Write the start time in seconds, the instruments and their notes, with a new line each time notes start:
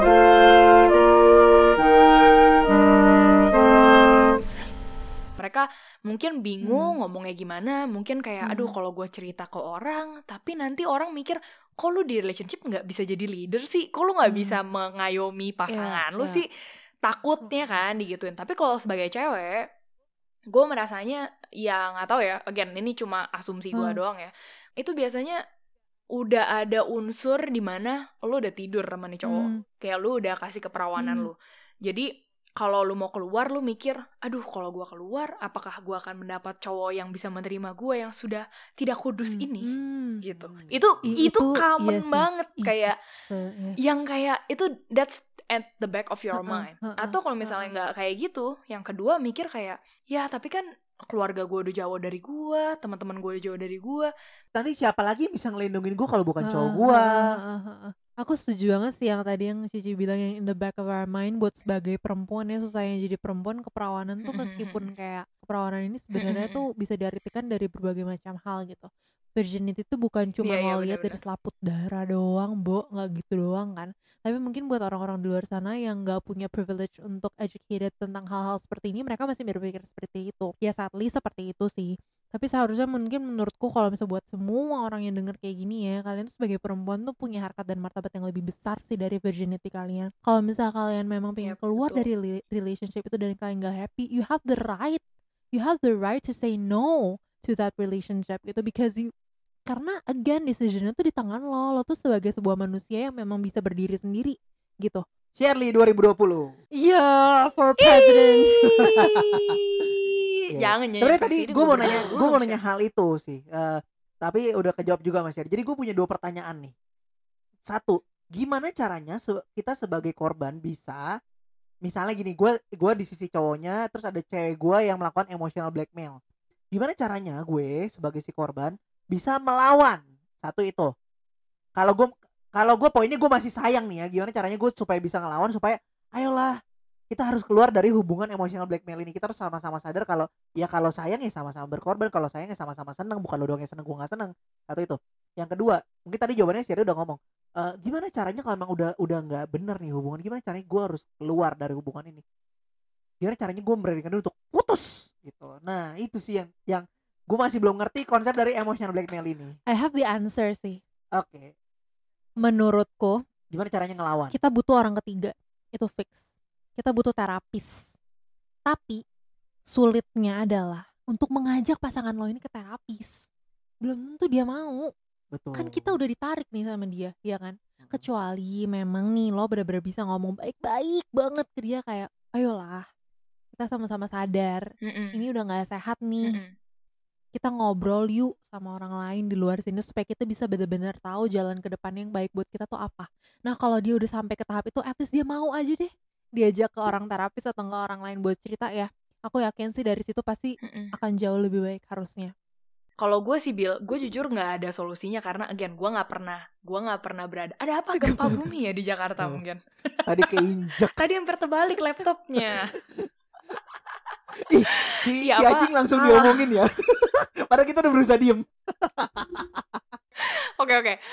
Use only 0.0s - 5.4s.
0.00 bassoon A3, clarinet F4, oboe C5, flute F5
0.89 bassoon A#3, oboe A#4, flute D5
1.76 bassoon D#3, clarinet D#4, flute G5
2.64 bassoon G3, clarinet D4, flute D#5
3.51 bassoon A3, clarinet C4, oboe C5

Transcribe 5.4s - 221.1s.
Mereka mungkin bingung Hmm. ngomongnya gimana, mungkin kayak aduh Hmm. kalau gue cerita ke orang, tapi nanti orang mikir kok lu di relationship nggak bisa jadi leader sih? Kok lu nggak Hmm. bisa mengayomi pasangan lu iya. sih? Takutnya kan digituin. Tapi kalau sebagai cewek, gue merasanya ya nggak tahu ya. Again ini cuma asumsi gue Hmm. doang ya. Itu biasanya udah ada unsur di mana lu udah tidur sama nih cowok. Hmm. Kayak lu udah kasih keperawanan Hmm. lu. Jadi kalau lu mau keluar lu mikir, aduh kalau gua keluar apakah gua akan mendapat cowok yang bisa menerima gua yang sudah tidak kudus Hmm. ini Hmm. gitu. Itu I- itu, itu common iya sih. banget Ih, kayak Se- ya. yang kayak itu that's at the back of your mind. Atau kalau misalnya nggak kayak gitu, yang kedua mikir kayak ya tapi kan keluarga gue udah jauh dari gua, teman-teman gue udah jauh dari gua. Nanti siapa lagi yang bisa ngelindungin gue kalau bukan cowok Ah, gue? Aku setuju banget sih yang tadi yang Cici bilang yang in the back of our mind buat sebagai perempuan ya susahnya jadi perempuan keperawanan tuh meskipun kayak keperawanan ini sebenarnya tuh bisa diartikan dari berbagai macam hal gitu. Virginity itu bukan cuma iya, lo lihat dari selaput darah doang, Bo, nggak gitu doang kan. Tapi mungkin buat orang-orang di luar sana yang nggak punya privilege untuk educated tentang hal-hal seperti ini, mereka masih berpikir seperti itu. Ya sadly seperti itu sih. Tapi seharusnya mungkin menurutku kalau misalnya buat semua orang yang denger kayak gini ya, kalian tuh sebagai perempuan tuh punya harkat dan martabat yang lebih besar sih dari virginity kalian. Kalau misalnya kalian memang pengen Yap, keluar betul. dari relationship itu dan kalian gak happy, you have the right, you have the right to say no to that relationship gitu because you karena again decisionnya tuh di tangan lo, lo tuh sebagai sebuah manusia yang memang bisa berdiri sendiri gitu. Shirley 2020. Yeah, for president. Iya. Jangan ya. Sebenarnya tadi gue mau nanya, gue mau nanya hal itu sih. Eh, tapi udah kejawab juga Mas Yari. Jadi gue punya dua pertanyaan nih. Satu, gimana caranya se- kita sebagai korban bisa, misalnya gini, gue gua di sisi cowoknya, terus ada cewek gue yang melakukan emotional blackmail. Gimana caranya gue sebagai si korban bisa melawan? Satu itu. Kalau gue kalau gue poinnya gue masih sayang nih ya. Gimana caranya gue supaya bisa ngelawan supaya ayolah kita harus keluar dari hubungan emotional blackmail ini. Kita harus sama-sama sadar kalau ya kalau sayang ya sama-sama berkorban, kalau sayang ya sama-sama seneng, bukan lo doang yang seneng, gue gak seneng. Satu itu. Yang kedua, mungkin tadi jawabannya Sherry udah ngomong. Eh, gimana caranya kalau emang udah udah nggak bener nih hubungan? Gimana caranya gue harus keluar dari hubungan ini? Gimana caranya gue memberanikan diri untuk putus gitu. Nah itu sih yang yang gue masih belum ngerti konsep dari emotional blackmail ini. I have the answer sih. Oke, Menurutku, gimana caranya ngelawan? kita butuh orang ketiga. Itu fix. Kita butuh terapis. Tapi sulitnya adalah untuk mengajak pasangan lo ini ke terapis. Belum tentu dia mau. Betul. Kan kita udah ditarik nih sama dia, ya kan? Kecuali memang nih lo bener-bener bisa ngomong baik-baik banget ke dia kayak, ayolah, kita sama-sama sadar. Ini udah gak sehat nih. Kita ngobrol yuk sama orang lain di luar sini supaya kita bisa bener-bener tahu jalan ke depan yang baik buat kita tuh apa. Nah kalau dia udah sampai ke tahap itu, at least dia mau aja deh diajak ke orang terapis atau enggak orang lain buat cerita ya. Aku yakin sih dari situ pasti akan jauh lebih baik harusnya. Kalau gue sih Bill, gue jujur nggak ada solusinya karena again gue nggak pernah, gue nggak pernah berada. Ada apa gempa bumi ya di Jakarta Oh. mungkin? Tadi keinjek. Tadi hampir terbalik laptopnya. Ih, si, Iya, si langsung Ah. diomongin ya. Padahal kita udah berusaha diem. Oke oke,